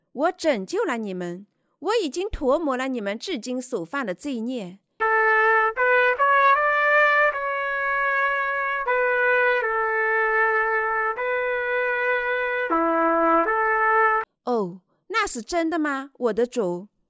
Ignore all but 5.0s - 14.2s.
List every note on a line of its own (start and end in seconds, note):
5.00 5.74 A4
5.77 6.15 B4
6.18 6.55 C#5
6.55 7.32 D5
7.32 8.86 C#5
8.86 9.62 B4
9.62 11.16 A4
11.16 12.70 B4
12.70 13.45 E4
13.45 14.22 A4